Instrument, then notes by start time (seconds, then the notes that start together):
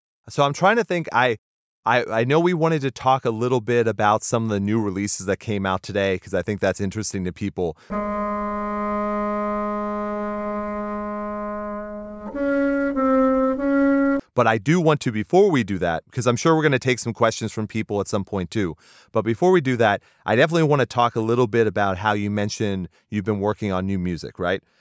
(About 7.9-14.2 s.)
bassoon
7.90 G#3
12.32 C#4
12.94 C4
13.56 C#4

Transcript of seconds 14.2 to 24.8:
But I do want to before we do that because I'm sure we're going to take some questions from people at some point too. But before we do that, I definitely want to talk a little bit about how you mentioned you've been working on new music, right?